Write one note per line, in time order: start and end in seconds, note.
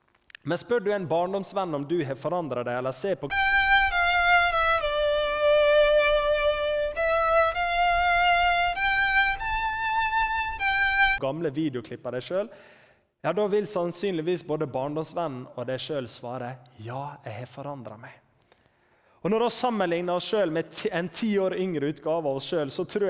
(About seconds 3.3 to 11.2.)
3.30 3.91 G5
3.91 4.51 F5
4.51 4.80 E5
4.80 6.92 D5
6.96 7.54 E5
7.54 8.75 F5
8.75 9.36 G5
9.39 10.58 A5
10.58 11.18 G5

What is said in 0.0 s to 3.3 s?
Men spør du en barndomsvenn om du har forandra deg, eller ser på